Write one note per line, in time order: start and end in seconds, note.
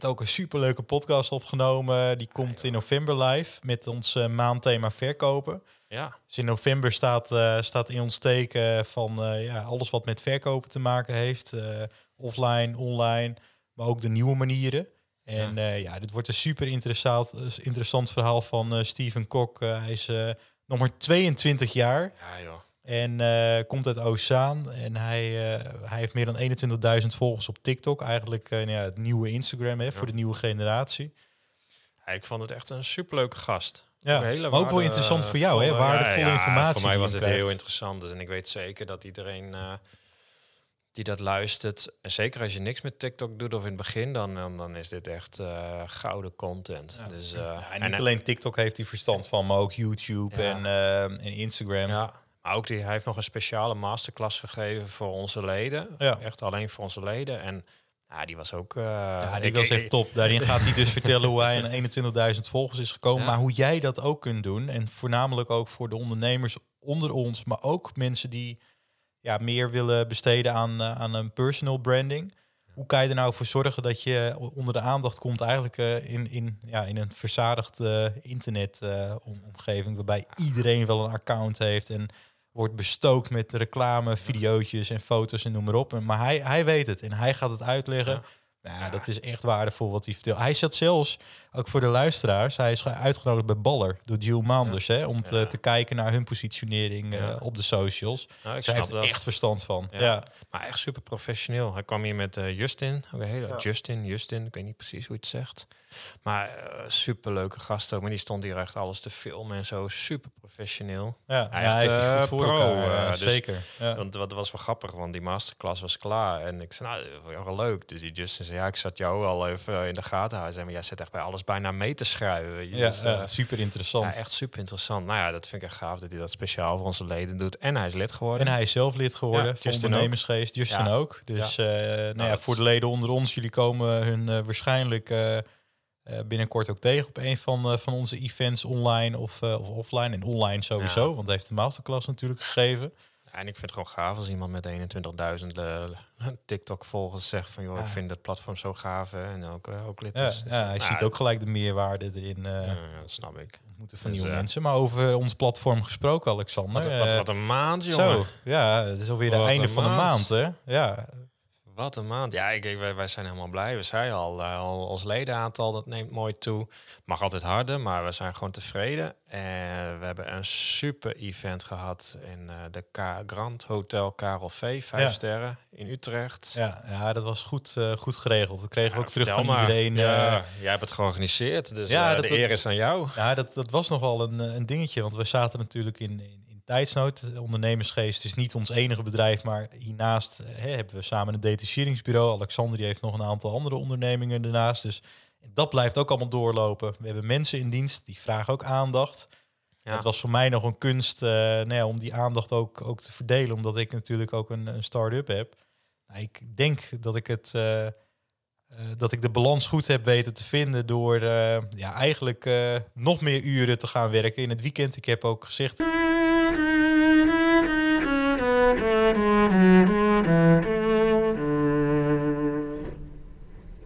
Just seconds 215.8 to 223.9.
215.80 216.54 E4
216.55 217.27 D#4
217.27 217.64 E4
217.66 218.03 D#4
218.04 218.38 C#4
218.38 218.75 B3
218.79 219.15 A3
219.15 219.50 G#3
219.50 219.87 F#3
219.87 220.24 G#3
220.25 220.62 E3
220.63 221.35 A3
221.35 222.83 D3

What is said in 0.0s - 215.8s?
ook een superleuke podcast opgenomen. Die komt in november live met ons eh, maandthema verkopen. Ja, Dus in november staat, eh, staat in ons teken van ja, alles wat met verkopen te maken heeft. offline, online, maar ook de nieuwe manieren. En ja, ja dit wordt een super interessant, interessant verhaal van Steven Kok. Hij is nog maar 22 jaar ja joh. En eh, komt uit Ozaan. En hij, eh, hij heeft meer dan 21.000 volgers op TikTok. Eigenlijk eh, nou ja, het nieuwe Instagram hè, voor de nieuwe generatie. Ja, ik vond het echt een superleuke gast. Ja, Ook hele maar ook wel interessant voor jou, hè? volle- Waardevolle informatie Voor mij die was het krijgt. heel interessant. Dus, en ik weet zeker dat iedereen die dat luistert, en zeker als je niks met TikTok doet of in het begin, dan, dan, dan is dit echt gouden content. Dus, Ja, en en, niet alleen TikTok heeft hij verstand van, maar ook YouTube Ja. en, en Instagram. Ja, ook die, hij heeft nog een speciale masterclass gegeven voor onze leden. Ja. Echt alleen voor onze leden. En ja, die was ook... eh, Ja, die ik- was echt top. Daarin gaat hij dus vertellen hoe hij aan 21.000 volgers is gekomen. Ja. Maar hoe jij dat ook kunt doen. En voornamelijk ook voor de ondernemers onder ons. Maar ook mensen die ja, meer willen besteden aan, eh, aan een personal branding. Hoe kan je er nou voor zorgen dat je onder de aandacht komt eigenlijk eh, in, in, ja, in een verzadigd eh, internet om- omgeving. Waarbij iedereen wel een account heeft en wordt bestookt met reclame, videootjes en foto's en noem maar op. Maar hij, hij weet het en hij gaat het uitleggen. Ja. Nou, ja, dat is echt waardevol wat hij vertelt. Hij zat zelfs, ook voor de luisteraars, hij is uitgenodigd bij Baller door Jill Manders, hè, om te, Ja. te kijken naar hun positionering eh, op de socials. Nou, ik Zij heeft dat. echt verstand van. Ja. Maar echt super professioneel. Hij kwam hier met eh, Justin. Ook een hele. Justin, Justin. Ik weet niet precies hoe je het zegt. Maar uh, super leuke gast ook. Maar die stond hier echt alles te filmen en zo. Super professioneel. Ja, Hij heeft, eh, goed voor pro, elkaar, eh, dus- zeker. Want wat was wel grappig, want die masterclass was klaar. En ik zei, nou, wel leuk. Dus die Justin zei, ja, ik zat jou al even in de gaten houden. Maar jij zit echt bij alles bijna mee te schrijven. Ja, Dus, eh, super interessant. ja, echt super interessant. Nou ja, dat vind ik echt gaaf dat hij dat speciaal voor onze leden doet. En hij is lid geworden. En hij is zelf lid geworden Ja, ondernemersgeest. Justin Ja. ook. Dus eh, nou ja, dat voor de leden onder ons, jullie komen hun eh, waarschijnlijk eh, eh, binnenkort ook tegen op een van, eh, van onze events online of, eh, of offline. En online sowieso, want hij heeft de masterclass natuurlijk gegeven. En ik vind het gewoon gaaf als iemand met 21.000 eh, TikTok-volgers zegt van... joh, ik vind het platform zo gaaf hè, en ook, eh, ook lid Ja, is. Dus, ja, hij nou, ziet ook gelijk de meerwaarde erin. eh ja, dat snap ik. moeten van Dus, nieuwe mensen. Maar over ons platform gesproken, Alexander. Wat, wat, wat een maand, jongen. zo, ja, het is alweer het einde van de maand. Hè? Ja, Wat een maand. Ja, ik, wij, wij zijn helemaal blij. We al, eh, al, ons ledenaantal dat neemt mooi toe. Mag altijd harder, maar we zijn gewoon tevreden. En we hebben een super event gehad in eh, de K Grand Hotel Karel V, vijf Ja. sterren in Utrecht. ja, ja, dat was goed, eh, goed geregeld. Dat kregen we Ja, ook terug van maar. iedereen. Ja, jij hebt het georganiseerd, dus Ja, dat- de eer is aan jou. Ja, dat, dat was nog wel een, een dingetje, want we zaten natuurlijk in tijdsnood. De Ondernemersgeest is niet ons enige bedrijf, maar hiernaast eh, hè, hebben we samen een detacheringsbureau. Alexander die heeft nog een aantal andere ondernemingen ernaast. Dus dat blijft ook allemaal doorlopen. We hebben mensen in dienst, die vragen ook aandacht. Ja. Het was voor mij nog een kunst eh, nou ja, om die aandacht ook, ook te verdelen, omdat ik natuurlijk ook een, een start-up heb. Nou, ik denk dat ik het... eh, dat ik de balans goed heb weten te vinden door ja, eigenlijk nog meer uren te gaan werken in het weekend. Ik heb ook gezegd,